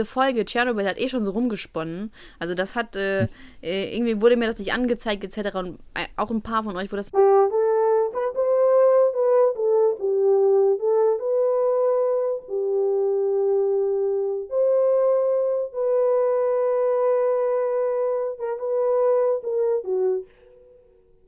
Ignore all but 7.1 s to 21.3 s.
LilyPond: \new Staff \with { instrumentName = "horn" } { \time 4/4 \tempo 4 = 146 g'4 a'4. b'8 c''4~ | c''4 b'4 a'4 g'4~ | g'4 a'4 b'2~ | b'4 g'2.~ |
g'2 c''2~ | c''4 b'2.~ | b'2.~ b'8 ais'8 | b'2 ais'4 fis'4 | }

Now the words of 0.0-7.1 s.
Folge, Tschernobyl hat eh schon so rumgesponnen. Also das hat, äh, äh, irgendwie wurde mir das nicht angezeigt, etc. Und äh, auch ein paar von euch wurde das